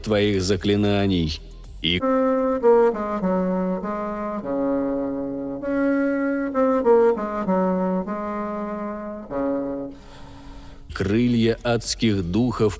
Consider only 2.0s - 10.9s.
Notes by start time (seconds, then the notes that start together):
2.00 C4
2.61 A#3
2.92 G#3
3.20 F#3
3.82 G#3
4.42 C#3
5.60 C#4
6.53 C4
6.83 A#3
7.16 G#3
7.45 F#3
8.05 G#3
9.29 C#3